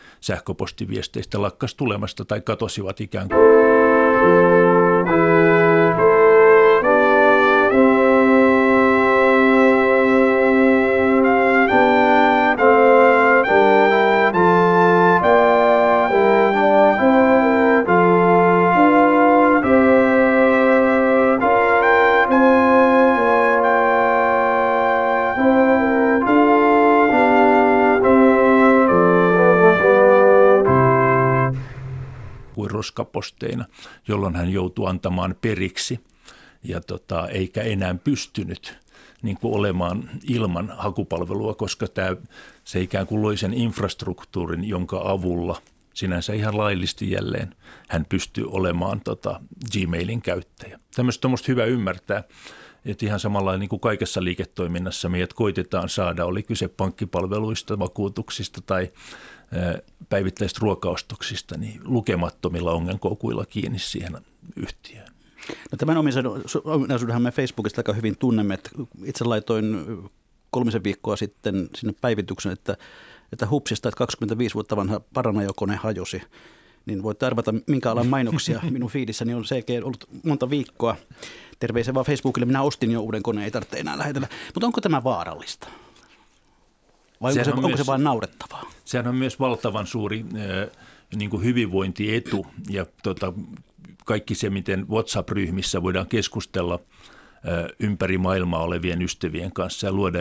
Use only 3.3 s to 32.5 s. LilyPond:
<<
  \new Staff \with { instrumentName = "trumpet" } { \time 4/4 \tempo 4 = 68 a'2 b'4 c''4 | d''4 e''2.~ | e''4 f''8 g''4 f''4 g''8~ | g''8 a''4 g''2~ g''8~ |
g''8 f''2 e''4.~ | e''8 f''8 g''8 gis''4. g''4~ | g''2 f''2 | e''4 d''2 c''4 | }
  \new Staff \with { instrumentName = "horn" } { \time 4/4 e'4 a'4 gis'4 a'4 | g'1~ | g'2~ g'8 c''4 ais'8~ | ais'8 a'4 d''4 ais'8 d''8 c''8 |
ais'8 a'4 b'4 c''4.~ | c''8 ais'4 c''4 cis''4.~ | cis''4 c''8 ais'8 a'4 g'4~ | g'4 a'4 g'2 | }
  \new Staff \with { instrumentName = "trombone" } { \time 4/4 c'2 e'2 | d'4 c'2.~ | c'4. d'4 c'4 d'8 | e'8 f'2 e'8 d'8 e'8~ |
e'8 f'2 g'4.~ | g'8 f'2.~ f'8~ | f'4 e'4 f'4 d'4 | c'4. b16 a16 b4 e'4 | }
  \new Staff \with { instrumentName = "tuba" } { \time 4/4 a4 f4 e4 a4 | b4 c'2.~ | c'4. b4 a4 g8~ | g8 f4 ais4 g4 c'8~ |
c'8 f4 d'4 c'4.~ | c'8 cis'4 c'4 ais4.~ | ais4 c'4 d'4 b4 | c'4 f4 g4 c4 | }
>>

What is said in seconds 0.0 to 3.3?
sähköpostiviesteistä lakkas tulemasta tai katosivat ikään